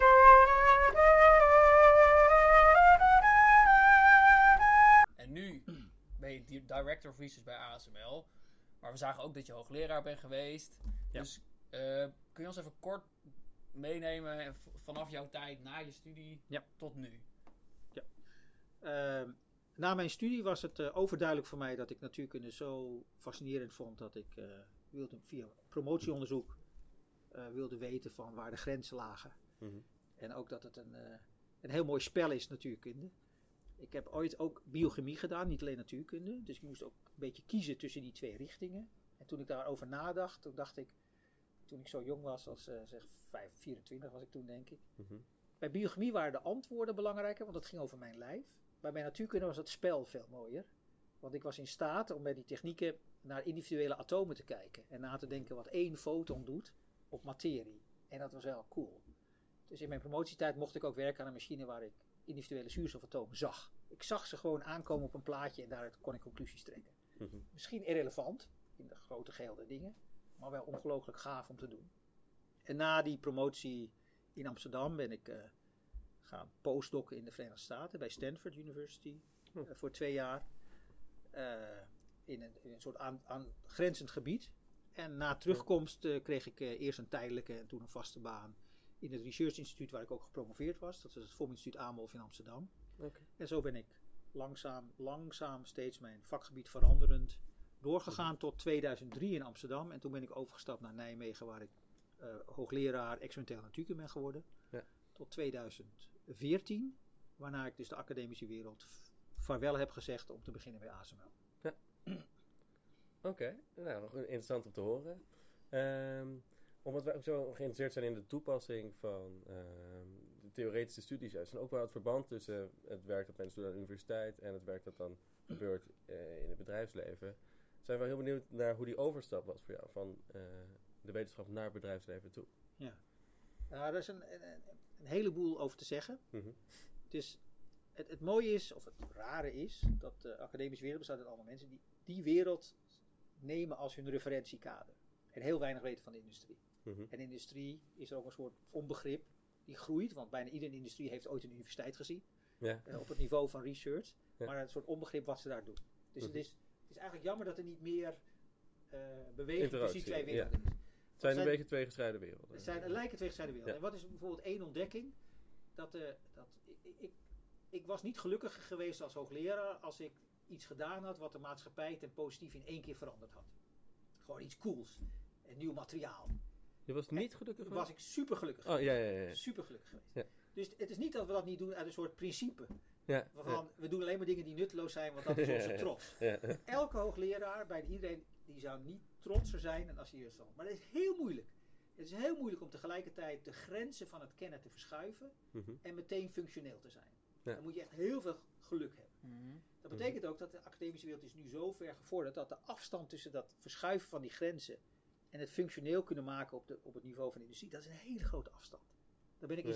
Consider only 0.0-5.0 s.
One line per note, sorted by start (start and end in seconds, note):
0.00 0.46 C5
0.46 0.92 C#5
0.94 1.39 D#5
1.39 2.28 D5
2.28 2.74 D#5
2.74 2.97 F5
2.98 3.21 F#5
3.21 3.66 G#5
3.66 4.57 G5
4.58 5.04 G#5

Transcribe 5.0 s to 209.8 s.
En nu ben je Director of Research bij ASML. Maar we zagen ook dat je hoogleraar bent geweest. Dus uh, kun je ons even kort meenemen vanaf jouw tijd na je studie tot nu? Ja. Uh, na mijn studie was het uh, overduidelijk voor mij dat ik natuurkunde zo fascinerend vond dat ik uh, wilde via promotieonderzoek wilde weten van waar de grenzen lagen. Mm -hmm. En ook dat het een, een heel mooi spel is, natuurkunde. Ik heb ooit ook biochemie gedaan, niet alleen natuurkunde. Dus ik moest ook een beetje kiezen tussen die twee richtingen. En toen ik daarover nadacht, toen dacht ik, toen ik zo jong was, als uh, zeg 5, 24 was ik toen denk ik. Mhm. Bij biochemie waren de antwoorden belangrijker, want dat ging over mijn lijf. Maar bij natuurkunde was het spel veel mooier. Want ik was in staat om bij die technieken naar individuele atomen te kijken. En na te denken wat één foton doet op materie. En dat was wel cool. Dus in mijn promotietijd mocht ik ook werken aan een machine waar ik individuele zuurstofatomen zag. Ik zag ze gewoon aankomen op een plaatje en daaruit kon ik conclusies trekken. Mhm. Misschien irrelevant in de grote gehelde dingen, maar wel ongelooflijk gaaf om te doen. En na die promotie in Amsterdam ben ik eh, gaan postdocken in de Verenigde Staten bij Stanford University Hm. eh, voor twee jaar. Eh, in, een, in een soort aan, aangrenzend gebied. En na terugkomst kreeg ik eerst een tijdelijke en toen een vaste baan in het Research Instituut waar ik ook gepromoveerd was. Dat is het FOM Instituut Aamhof in Amsterdam. En zo ben ik langzaam, langzaam steeds mijn vakgebied veranderend doorgegaan tot 2003 in Amsterdam. En toen ben ik overgestapt naar Nijmegen waar ik eh, hoogleraar experimentele natuurkunde ben geworden. Ja. Tot 2014, waarna ik dus de academische wereld vaarwel heb gezegd om te beginnen bij ASML. Oké, nou, interessant om te horen. Ehm, omdat wij ook zo geïnteresseerd zijn in de toepassing van ehm, de theoretische studies juist. En ook wel het verband tussen het werk dat mensen doen aan de universiteit en het werk dat dan gebeurt eh, in het bedrijfsleven. Zijn we heel benieuwd naar hoe die overstap was voor jou van eh, de wetenschap naar het bedrijfsleven toe. Ja. Nou, daar is een, een, heleboel over te zeggen. Mhm. Dus het, het mooie is, of het rare is, dat de academische wereld bestaat uit allemaal mensen die die wereld nemen als hun referentiekader. En heel weinig weten van de industrie. Mhm. En industrie is er ook een soort onbegrip die groeit, want bijna iedere industrie heeft ooit een universiteit gezien. Ja, eh, op het niveau van research. Ja. Maar een soort onbegrip wat ze daar doen. Dus Mhm. het, is, het is eigenlijk jammer dat er niet meer eh beweging tussen die twee ja. werelden is. het zijn een beetje twee gescheiden werelden. Het zijn, er lijken twee gescheiden werelden. En wat is bijvoorbeeld één ontdekking? Dat, eh, dat ik, ik, ik was niet gelukkiger geweest als hoogleraar als ik iets gedaan had wat de maatschappij ten positief in één keer veranderd had. Gewoon iets cools. Een nieuw materiaal. Je was niet gelukkig Toen was ik super gelukkig Oh, ja, ja, ja. ja. Super gelukkig geweest. Ja. Dus het is niet dat we dat niet doen uit een soort principe. Ja. We doen alleen maar dingen die nutteloos zijn, want dat is onze trots. ja. Elke hoogleraar, bijna iedereen, die zou niet trotser zijn dan als hij hier stond. Maar dat is heel moeilijk. Het is heel moeilijk om tegelijkertijd de grenzen van het kennen te verschuiven Mhm. en meteen functioneel te zijn. Ja. Dan moet je echt heel veel geluk hebben. Mhm. Dat betekent ook dat de academische wereld is nu zo ver gevorderd dat de afstand tussen dat verschuiven van die grenzen en het functioneel kunnen maken op, de, op het niveau van de industrie, dat is een hele grote afstand. Daar ben ik in Ja.